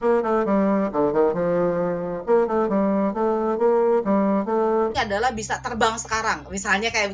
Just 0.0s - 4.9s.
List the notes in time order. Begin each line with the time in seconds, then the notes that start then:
0.01 A#3
0.23 A3
0.45 G3
0.92 D3
1.13 D#3
1.33 F3
2.26 A#3
2.47 A3
2.68 G3
3.13 A3
3.58 A#3
4.04 G3
4.45 A3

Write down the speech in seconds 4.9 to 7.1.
adalah bisa terbang sekarang misalnya kayak